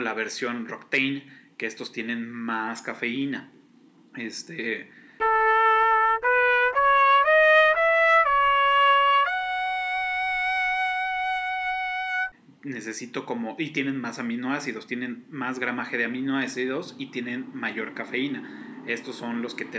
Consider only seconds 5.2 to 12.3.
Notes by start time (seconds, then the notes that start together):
5.20 A4
6.22 B4
6.73 C#5
7.24 D#5
7.75 E5
8.24 C#5
9.25 F#5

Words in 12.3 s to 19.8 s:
necesito como y tienen más aminoácidos, tienen más gramaje de aminoácidos y tienen mayor cafeína. Estos son los que te